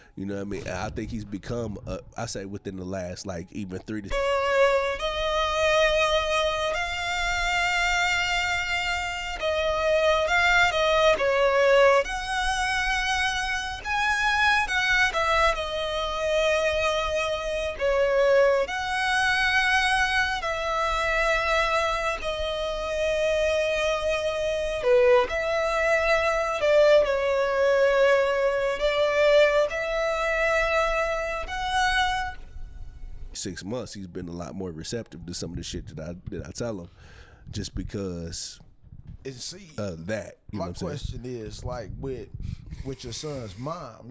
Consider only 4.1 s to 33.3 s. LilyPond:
\new Staff \with { instrumentName = "violin" } { \time 4/4 \tempo 4 = 68 cis''4 dis''2 f''4~ | f''2 dis''4 f''8 dis''8 | cis''4 fis''2 gis''4 | fis''8 e''8 dis''2~ dis''8 cis''8~ |
cis''8 fis''2 e''4.~ | e''8 dis''2. b'8 | e''4. d''8 cis''2 | d''4 e''2 fis''4 | }